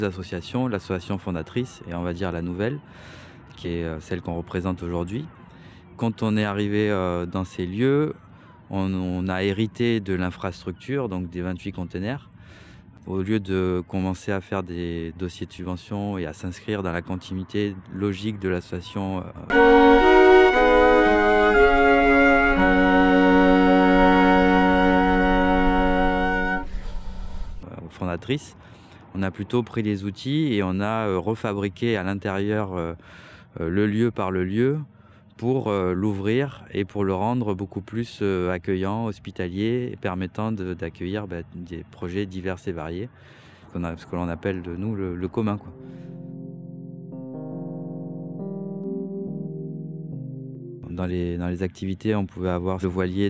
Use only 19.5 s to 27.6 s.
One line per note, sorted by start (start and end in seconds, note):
19.50 20.00 A#3
19.50 20.00 C#4
19.50 20.52 A#4
19.50 21.53 F#5
20.00 20.51 D#4
20.00 20.51 F#4
20.51 21.02 B3
20.51 21.54 D#4
20.51 22.56 G#4
21.05 21.55 G#3
21.53 26.62 C#4
21.53 22.02 C#4
21.53 22.55 F5
22.02 22.53 C#3
22.55 26.62 F#3
22.55 26.63 A#4
22.55 26.62 F#5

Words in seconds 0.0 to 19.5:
associations, l'association fondatrice et on va dire la nouvelle, qui est euh, celle qu'on représente aujourd'hui. Quand on est arrivé euh, dans ces lieux, on a hérité de l'infrastructure, donc des 28 conteneurs. Au lieu de commencer à faire des dossiers de subvention et à s'inscrire dans la continuité logique de l'association